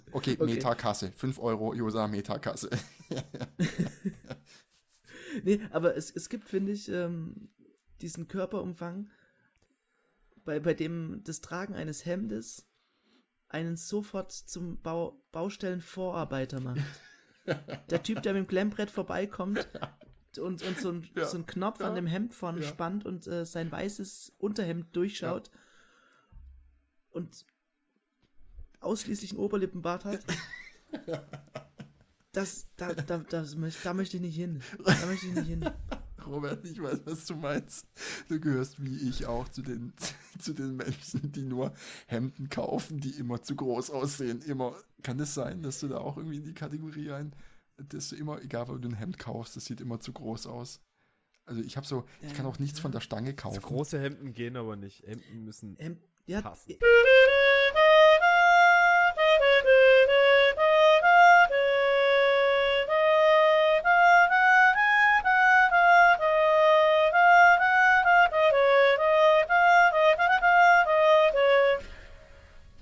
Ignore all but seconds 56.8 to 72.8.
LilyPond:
\new Staff \with { instrumentName = "clarinet" } { \time 4/4 \tempo 4 = 128 ais'8 c''8 cis''4 dis''4 f''4~ | f''4 dis''8 cis''8 c''4 cis''4 | dis''4 f''4 cis''2~ | cis''4 dis''2 f''4 |
fis''4 gis''4 fis''4 f''4 | dis''2 f''4 fis''4 | f''8 dis''8 cis''4 dis''4 f''4 | dis''8 f''16 fis''16 f''4 dis''4 cis''4 | }